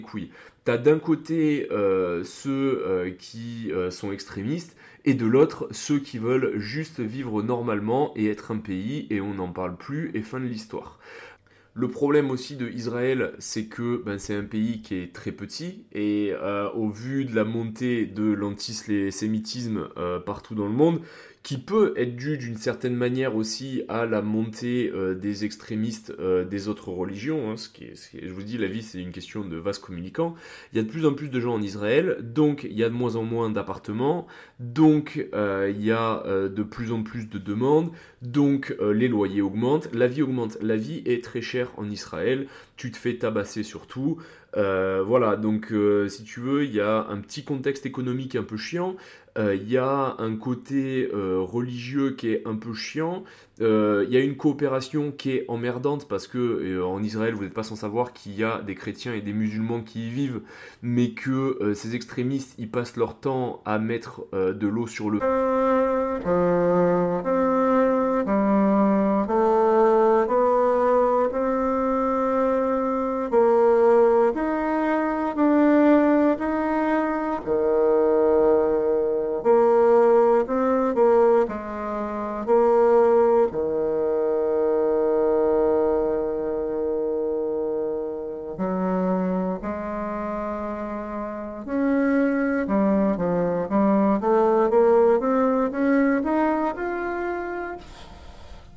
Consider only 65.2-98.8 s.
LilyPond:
\new Staff \with { instrumentName = "bassoon" } { \time 4/4 \tempo 4 = 59 c'4 f4 c'4 g4 | a4 b4 c'2 | ais4 dis'4 d'4 dis'4 | dis2 ais4 c'8 ais8 |
gis4 ais4 dis2~ | dis2. fis4 | gis2 cis'4 g8 f8 | g8 a8 ais8 c'8 cis'8 dis'8 f'4 | }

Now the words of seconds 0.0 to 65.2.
couilles. T'as d'un côté euh, ceux euh, qui euh, sont extrémistes et de l'autre ceux qui veulent juste vivre normalement et être un pays et on n'en parle plus et fin de l'histoire. Le problème aussi de Israël, c'est que ben, c'est un pays qui est très petit et au vu de la montée de l'antisémitisme partout dans le monde, qui peut être dû d'une certaine manière aussi à la montée euh, des extrémistes euh, des autres religions. Hein, ce, qui est, je vous dis, la vie c'est une question de vaste communicant. Il y a de plus en plus de gens en Israël, donc il y a de moins en moins d'appartements, donc euh, il y a de plus en plus de demandes, donc les loyers augmentent, la vie augmente. La vie est très chère en Israël, tu te fais tabasser surtout. voilà, donc si tu veux, il y a un petit contexte économique un peu chiant, il y a un côté religieux qui est un peu chiant. Euh, il y a une coopération qui est emmerdante parce que euh, en Israël, vous n'êtes pas sans savoir qu'il y a des chrétiens et des musulmans qui y vivent, mais que euh, ces extrémistes, ils passent leur temps à mettre de l'eau sur le